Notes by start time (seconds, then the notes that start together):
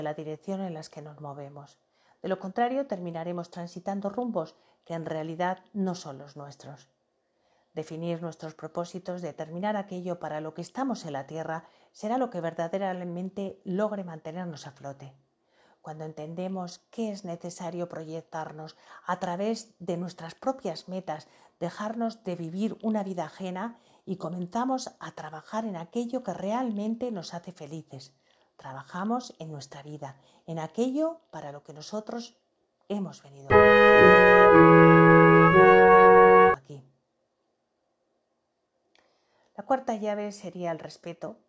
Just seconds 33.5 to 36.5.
33.50 G#3 G#4 B4 D#5
34.00 F#3
34.51 E3 C#5
35.51 F#3 F#4 A#4